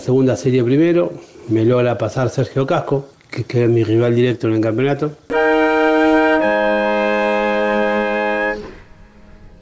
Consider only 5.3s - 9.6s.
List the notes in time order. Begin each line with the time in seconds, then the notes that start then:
5.30 D#4 A#4 G5
6.40 G#3 C5 G#5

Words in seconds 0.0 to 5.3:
segunda serie primero, me logra pasar Sergio Casco, que, que es mi rival directo en el campeonato.